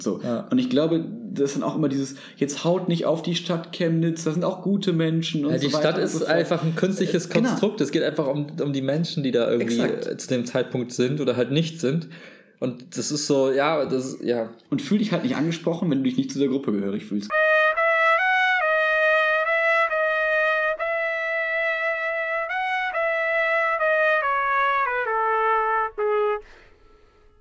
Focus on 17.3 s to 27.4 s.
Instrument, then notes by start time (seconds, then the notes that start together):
trumpet
17.30 D#5
17.76 E5
18.18 F#5
18.60 D#5
19.45 E5
19.89 D#5
20.78 E5
22.49 F#5
22.93 E5
23.79 D#5
24.21 C#5
24.85 B4
25.05 A4
25.97 G#4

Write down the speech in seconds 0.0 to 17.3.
So. Ja. Und ich glaube, das sind auch immer dieses, jetzt haut nicht auf die Stadt Chemnitz, da sind auch gute Menschen und ja, die so weiter. Die Stadt ist so einfach ein künstliches genau. Konstrukt. Es geht einfach um, um die Menschen, die da irgendwie Exakt. zu dem Zeitpunkt sind oder halt nicht sind. Und das ist so, ja, das ja. Und fühl dich halt nicht angesprochen, wenn du dich nicht zu der Gruppe gehörig fühlst.